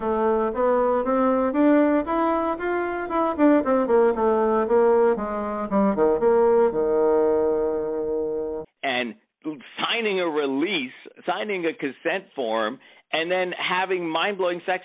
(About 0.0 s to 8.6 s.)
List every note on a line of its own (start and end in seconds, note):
0.00 0.51 A3
0.54 1.04 B3
1.04 1.52 C4
1.52 2.04 D4
2.05 2.57 E4
2.58 3.09 F4
3.09 3.35 E4
3.37 3.63 D4
3.64 3.87 C4
3.87 4.13 A#3
4.15 4.67 A3
4.67 5.16 A#3
5.16 5.68 G#3
5.70 5.95 G3
5.95 6.19 D#3
6.19 6.71 A#3
6.71 8.65 D#3